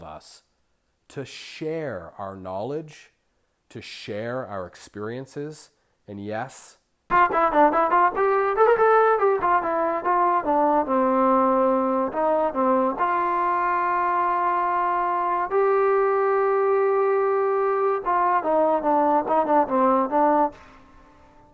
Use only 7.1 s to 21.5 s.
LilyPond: \new Staff \with { instrumentName = "trombone" } { \time 4/4 \tempo 4 = 143 f'8 e'8 d'8 e'8 f'8 g'4 a'16 ais'16 | a'4 g'8 f'8 e'4 f'4 | d'4 c'2. | dis'4 c'4 f'2~ |
f'1 | g'1~ | g'2 f'4 dis'4 | d'4 dis'8 d'8 c'4 d'4 | }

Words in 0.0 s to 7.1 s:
us to share our knowledge, to share our experiences, and yes,